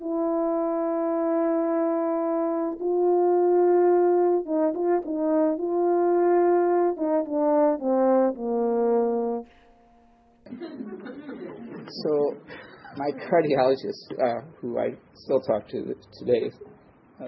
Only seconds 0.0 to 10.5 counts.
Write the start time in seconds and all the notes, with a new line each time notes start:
0.00 E4
2.80 F4
4.45 D#4
4.74 F4
5.05 D#4
5.58 F4
6.96 D#4
7.25 D4
7.79 C4
8.34 A#3